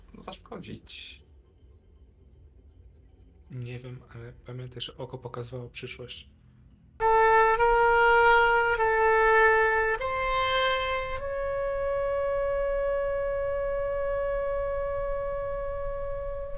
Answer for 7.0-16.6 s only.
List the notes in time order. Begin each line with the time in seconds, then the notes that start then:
7.00 A4
7.58 A#4
8.77 A4
9.99 C5
11.19 C#5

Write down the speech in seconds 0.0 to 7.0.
zaszkodzić? Nie wiem, ale pamiętaj, że oko pokazywało przyszłość.